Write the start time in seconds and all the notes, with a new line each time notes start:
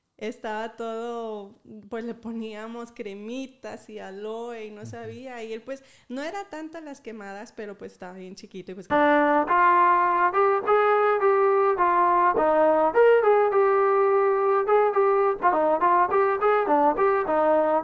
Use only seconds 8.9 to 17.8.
8.90 D4
9.48 F4
10.33 G4
10.66 G#4
11.20 G4
11.77 F4
12.37 D#4
12.94 A#4
13.22 G#4
13.51 G4
14.67 G#4
14.93 G4
15.42 F4
15.52 D#4
15.80 F4
16.10 G4
16.40 G#4
16.66 D4
16.97 G4
17.27 D#4